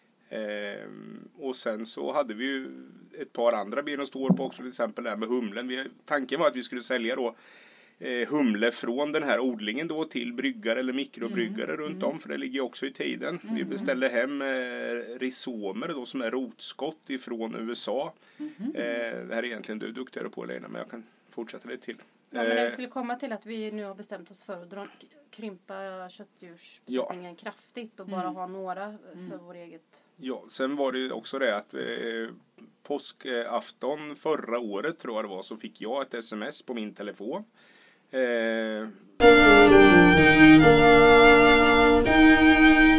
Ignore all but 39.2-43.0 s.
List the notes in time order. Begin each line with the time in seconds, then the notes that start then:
39.20 A#3 D4 A#4 F5
39.43 G#3
39.68 G3 G5
39.90 F3
40.14 D#3 D#4
40.58 A#3 D4 F5
42.05 D#4 G5